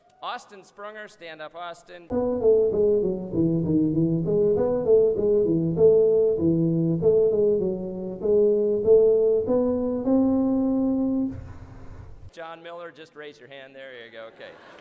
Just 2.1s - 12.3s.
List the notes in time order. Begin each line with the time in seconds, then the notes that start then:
2.10 B3
2.40 A3
2.72 G#3
3.02 F#3
3.33 E3
3.64 D#3
3.93 E3
4.25 G#3
4.56 B3
4.84 A3
5.16 G#3
5.45 E3
5.76 A3
6.37 E3
7.01 A3
7.31 G#3
7.59 F#3
8.21 G#3
8.84 A3
9.46 B3
10.04 C4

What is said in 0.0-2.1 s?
Austin Sprunger, stand up, Austin.